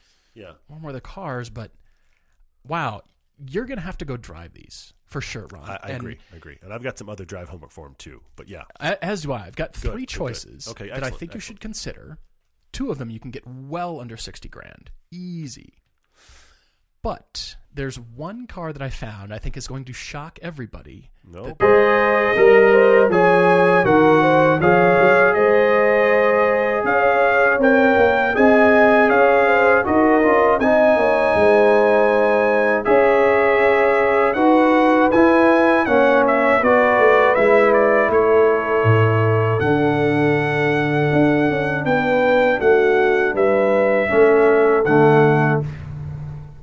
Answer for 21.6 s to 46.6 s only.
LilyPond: <<
  \new Staff \with { instrumentName = "trumpet" } { \time 4/4 \tempo 4 = 80 dis''2 gis''4 fis''4 | f''4 dis''2 f''4 | g''4 gis''4 f''4 dis''4 | gis''2. e''4~ |
e''4 fis''4 gis''4 fis''8 e''8 | d''4 e''8 d''8 cis''2 | fis''2. g''4 | fis''4 e''2 fis''4 | }
  \new Staff \with { instrumentName = "horn" } { \time 4/4 c''4 ais'8 c''8 cis''4 ais'8 c''8 | cis''4 c''2 cis''4~ | cis''4 dis''4 cis''8 c''8 ais'4 | dis''8 cis''8 c''2 cis''4~ |
cis''4 b'2 cis''4 | b'2 a'2~ | a'2. b'4 | fis'4 b'4 a'2 | }
  \new Staff \with { instrumentName = "trombone" } { \time 4/4 gis'4 ais'4 gis'4 fis'4 | gis'1 | ais'4 gis'2 fis'8 f'8 | dis'2. gis'4~ |
gis'4 fis'4 e'4 cis'4 | fis'4 e'2. | d'1~ | d'2 cis'4 a4 | }
  \new Staff \with { instrumentName = "tuba" } { \time 4/4 gis4 g4 f4 dis4 | f8 fis8 gis2 cis'4 | c'8 ais8 c'4 cis'4 dis'8 cis'8 | c'8 ais8 gis2 cis'4~ |
cis'4 dis'4 e'4 ais4 | b8 a8 gis4 a4 a,4 | d2 d'8 cis'8 b4 | a4 g4 a4 d4 | }
>>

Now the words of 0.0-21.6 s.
Yeah. warm weather cars, but wow, you're gonna have to go drive these for sure, Ron. I, I agree. I agree. And I've got some other drive homework for him too. But yeah. As do I. I've got Good, three good, good. choices Okay, that I excellent, think you should consider. Two of them you can get well under sixty grand, easy. But there's one car that I found I think is going to shock everybody that